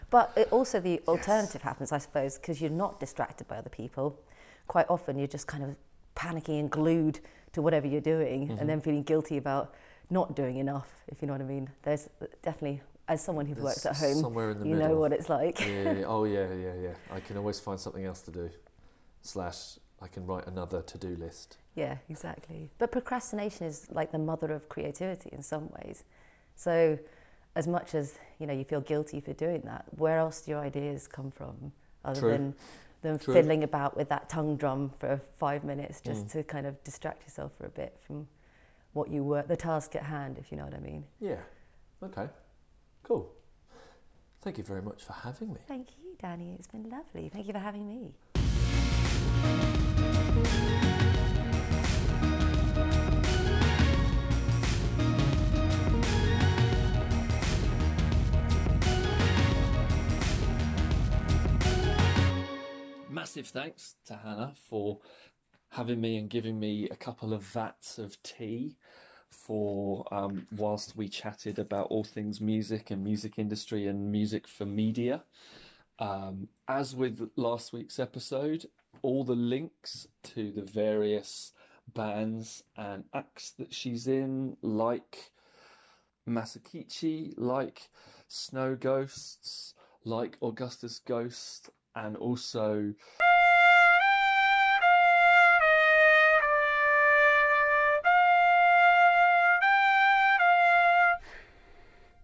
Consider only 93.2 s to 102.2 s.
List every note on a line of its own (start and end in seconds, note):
93.20 94.00 F5
94.00 94.80 G5
94.81 95.60 F5
95.60 96.40 D#5
96.41 98.01 D5
98.04 99.61 F5
99.61 100.39 G5
100.39 101.19 F5